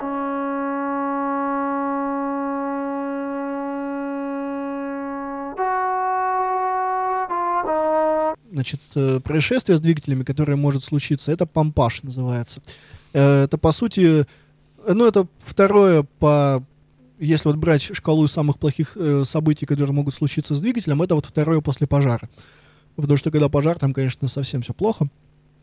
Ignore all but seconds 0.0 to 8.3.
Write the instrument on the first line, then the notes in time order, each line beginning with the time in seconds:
trombone
0.00 C#4
5.57 F#4
7.29 F4
7.66 D#4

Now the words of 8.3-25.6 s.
значит, э, происшествие с двигателями, которое может случиться. Это помпаж называется. Э, это, по сути, э, ну, это второе по... Если вот брать шкалу самых плохих э, событий, которые могут случиться с двигателем, это вот второе после пожара. Потому что когда пожар, там, конечно, совсем все плохо.